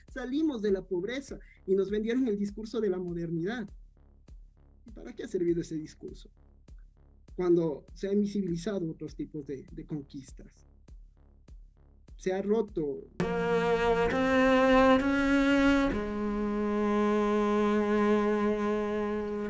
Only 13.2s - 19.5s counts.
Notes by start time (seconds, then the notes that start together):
13.20 A#3
14.11 C4
15.00 C#4
15.92 G#3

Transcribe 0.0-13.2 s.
salimos de la pobreza y nos vendieron el discurso de la modernidad. ¿Para qué ha servido ese discurso? Cuando se han invisibilizado otros tipos de, de conquistas. Se han roto